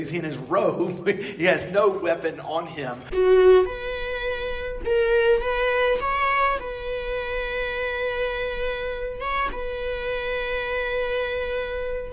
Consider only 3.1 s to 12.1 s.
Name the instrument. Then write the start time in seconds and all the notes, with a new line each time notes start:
viola
3.13 F#4
3.65 B4
4.85 A#4
5.41 B4
6.00 C#5
6.60 B4
9.20 C#5
9.52 B4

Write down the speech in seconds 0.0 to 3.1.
He's in his robe. he has no weapon on him.